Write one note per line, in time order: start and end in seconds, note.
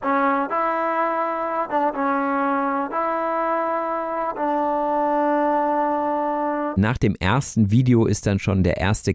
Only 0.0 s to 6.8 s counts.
0.02 0.49 C#4
0.49 1.69 E4
1.69 1.93 D4
1.94 2.90 C#4
2.90 4.35 E4
4.36 6.76 D4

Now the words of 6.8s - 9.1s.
nach dem ersten Video ist dann schon der erste